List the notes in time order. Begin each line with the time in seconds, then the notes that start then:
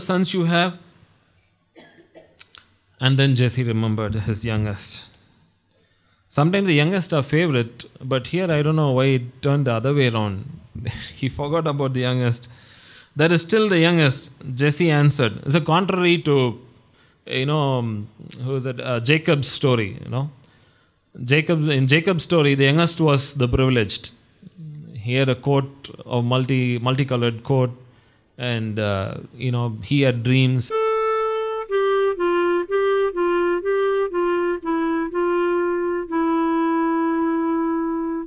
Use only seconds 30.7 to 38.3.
30.70 A4
31.68 G4
32.15 F4
32.68 G4
33.12 F4
33.61 G4
34.09 F4
34.62 E4
35.10 F4
36.08 E4